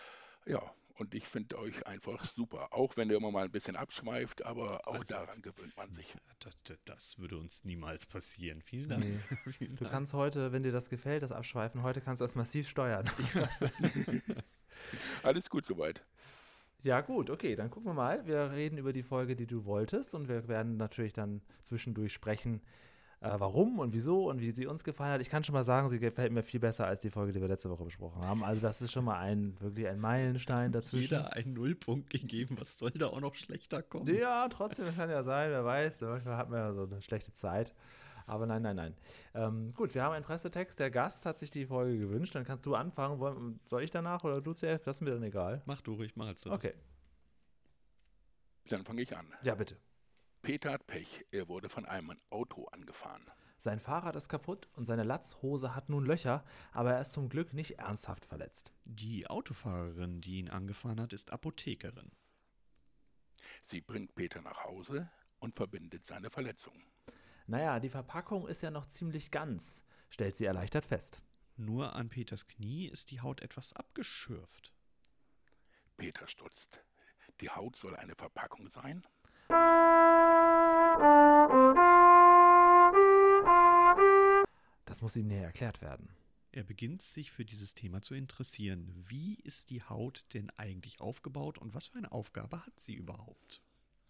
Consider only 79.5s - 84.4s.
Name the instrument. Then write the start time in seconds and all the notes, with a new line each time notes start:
trombone
79.50 E4
80.99 D4
81.51 C4
81.75 F4
82.93 G4
83.46 F4
83.97 G4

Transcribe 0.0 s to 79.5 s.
Ja, und ich finde euch einfach super, auch wenn ihr immer mal ein bisschen abschweift, aber auch Also, daran gewöhnt man sich. Das, das, würde uns niemals passieren. Vielen Dank. Nee. Vielen Du Dank. kannst heute, wenn dir das gefällt, das Abschweifen, heute kannst du das massiv steuern. Alles gut soweit. Ja, gut, okay, dann gucken wir mal. Wir reden über die Folge, die du wolltest und wir werden natürlich dann zwischendurch sprechen, äh, warum und wieso und wie sie uns gefallen hat. Ich kann schon mal sagen, sie gefällt mir viel besser als die Folge, die wir letzte Woche besprochen haben. Also das ist schon mal ein wirklich ein Meilenstein dazwischen. Jeder einen Nullpunkt gegeben. Was soll da auch noch schlechter kommen? Ja, trotzdem kann ja sein, wer weiß. Manchmal hat man ja so eine schlechte Zeit. Aber nein, nein, nein. Ähm, gut, wir haben einen Pressetext. Der Gast hat sich die Folge gewünscht. Dann kannst du anfangen. Soll ich danach oder du zuerst? Das ist mir dann egal. Mach du ruhig mal als das. Okay, Dann fange ich an. ja, bitte. Peter hat Pech, er wurde von einem Auto angefahren. Sein Fahrrad ist kaputt und seine Latzhose hat nun Löcher, aber er ist zum Glück nicht ernsthaft verletzt. Die Autofahrerin, die ihn angefahren hat, ist Apothekerin. Sie bringt Peter nach Hause und verbindet seine Verletzung. Naja, die Verpackung ist ja noch ziemlich ganz, stellt sie erleichtert fest. Nur an Peters Knie ist die Haut etwas abgeschürft. Peter stutzt. Die Haut soll eine Verpackung sein?